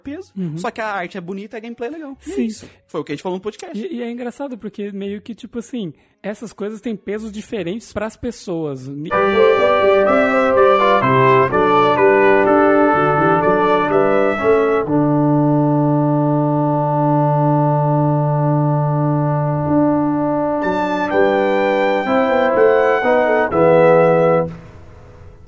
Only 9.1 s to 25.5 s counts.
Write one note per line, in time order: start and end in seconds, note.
9.10 9.32 G3
9.10 10.79 G4
9.10 9.33 B4
9.10 10.05 D5
9.32 9.56 A3
9.32 9.58 C5
9.58 9.81 B3
9.58 10.30 D5
9.81 10.05 G3
10.05 10.55 C4
10.05 10.53 E5
10.30 10.78 C5
10.55 11.01 G3
10.55 11.01 D5
10.78 11.01 F4
10.78 11.02 B4
11.01 11.49 C3
11.01 11.49 E4
11.01 11.49 G4
11.01 11.49 C5
11.49 11.97 F#3
11.49 14.37 D4
11.49 11.97 A4
11.49 11.96 D5
11.96 12.45 G3
11.96 12.94 G4
11.96 12.44 B4
12.45 12.93 D4
12.45 13.41 A4
12.93 13.16 D3
12.93 13.18 F#4
13.16 13.40 E3
13.16 13.39 G4
13.39 13.89 F#3
13.39 13.87 A4
13.39 13.89 D5
13.89 14.36 G3
13.89 14.38 B4
13.89 14.86 E5
14.37 14.84 A3
14.37 14.85 C#4
14.37 21.10 A4
14.84 19.64 D3
14.84 22.06 D4
14.84 20.61 F#5
19.67 20.63 D4
20.61 21.11 F#3
20.61 21.09 A5
21.10 22.05 G3
21.10 22.06 B4
21.10 22.54 G5
22.05 22.29 C4
22.05 23.02 E4
22.05 23.02 C5
22.29 22.53 B3
22.55 23.02 A3
22.55 23.50 F#5
23.02 23.50 B3
23.02 23.51 D#4
23.02 23.25 B4
23.25 23.49 A4
23.49 24.47 E3
23.49 24.47 B3
23.49 24.45 G#4
23.49 24.46 E5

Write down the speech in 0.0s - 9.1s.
peso. Só que a arte é bonita e a gameplay é legal. É Sim. isso. Foi o que a gente falou no podcast. E, e é engraçado porque meio que, tipo assim, essas coisas têm pesos diferentes para as pessoas.